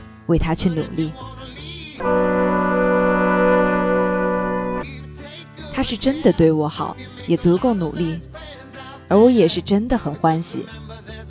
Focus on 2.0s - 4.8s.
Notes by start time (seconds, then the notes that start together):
2.00 B2 F#3 D4 B4